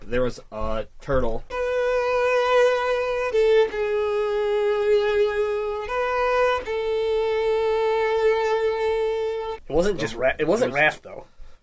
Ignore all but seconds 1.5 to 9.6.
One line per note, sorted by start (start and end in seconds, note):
1.50 3.31 B4
3.31 3.68 A4
3.71 5.87 G#4
5.87 6.61 B4
6.65 9.58 A4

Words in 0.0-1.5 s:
There was uh, turtle.